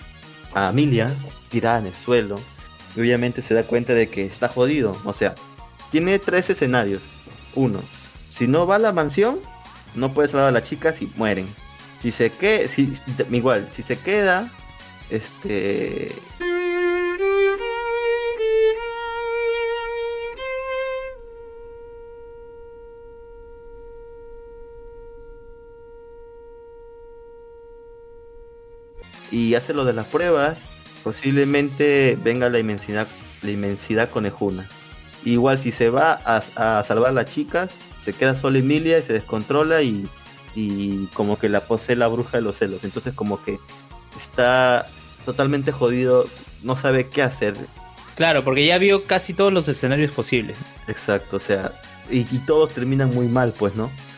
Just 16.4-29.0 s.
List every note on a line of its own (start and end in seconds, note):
16.40 17.18 F4
17.18 17.57 G4
17.58 18.37 A#4
18.37 18.76 A4
18.76 20.34 A#4
20.37 21.14 C5
21.14 29.02 A#4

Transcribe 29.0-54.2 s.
y hace lo de las pruebas, posiblemente venga la inmensidad, la inmensidad conejuna. Igual si se va a, a salvar a las chicas, se queda sola Emilia y se descontrola y, y como que la posee la bruja de los celos. Entonces como que está totalmente jodido, no sabe qué hacer. Claro, porque ya vio casi todos los escenarios posibles. Exacto, o sea, y, y todos terminan muy mal, pues, ¿no?